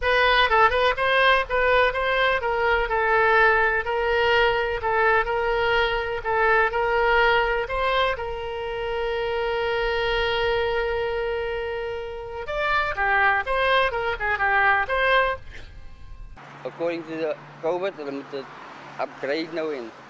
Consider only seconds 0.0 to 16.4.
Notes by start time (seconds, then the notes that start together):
0.01 B4
0.49 A4
0.70 B4
0.96 C5
1.49 B4
1.93 C5
2.41 A#4
2.88 A4
3.84 A#4
4.82 A4
5.25 A#4
6.24 A4
6.71 A#4
7.68 C5
8.17 A#4
12.46 D5
12.95 G4
13.46 C5
13.91 A#4
14.19 G#4
14.38 G4
14.88 C5